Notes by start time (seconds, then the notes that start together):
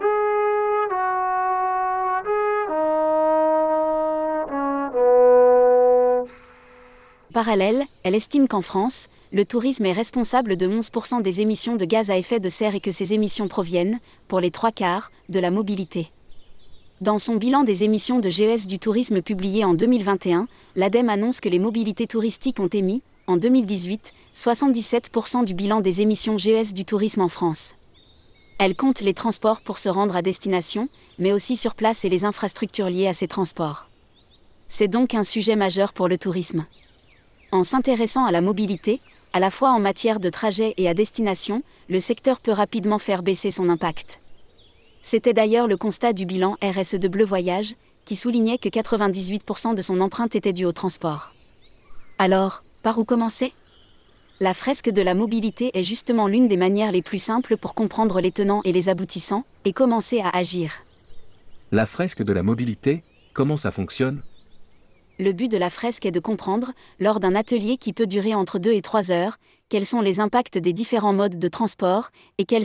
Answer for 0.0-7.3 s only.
0.00 G#4
0.89 F#4
2.24 G#4
2.68 D#4
4.47 C#4
4.91 B3